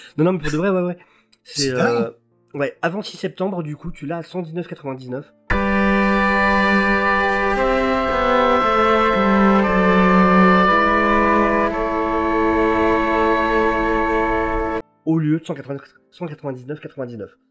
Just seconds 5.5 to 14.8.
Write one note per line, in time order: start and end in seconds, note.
5.50 7.55 G3
5.50 8.60 G4
5.50 7.54 B4
5.50 7.56 D5
7.55 8.07 C4
7.55 10.66 C5
7.55 9.62 E5
8.10 8.61 B3
8.61 9.12 A3
8.61 10.67 A4
9.15 9.66 G3
9.62 10.68 F#3
9.62 11.69 D5
10.66 11.71 G#3
10.66 14.81 E4
10.66 11.69 B4
11.70 14.81 A3
11.70 14.80 A4
11.70 14.81 C#5